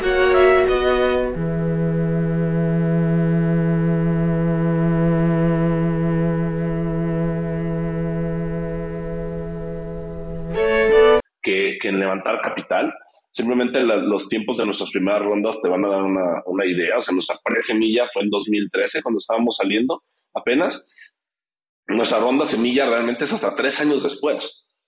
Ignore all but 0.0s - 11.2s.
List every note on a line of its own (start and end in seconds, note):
0.00 0.66 A#3
0.00 1.32 F#4
0.00 0.67 C#5
0.00 0.33 F#5
0.33 0.66 E5
0.67 1.34 B3
0.67 10.55 B4
0.67 1.31 D#5
1.31 10.55 E3
1.31 10.54 G#4
1.31 11.20 E5
10.54 10.88 A3
10.54 11.20 A4
10.54 10.88 C#5
10.91 11.20 B3
10.91 11.20 D5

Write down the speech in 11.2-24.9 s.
que, que en levantar capital simplemente los tiempos de nuestras primeras rondas te van a dar una, una idea. O sea, nuestra pre-semilla fue en 2013 cuando estábamos saliendo apenas. Nuestra ronda semilla realmente es hasta tres años después.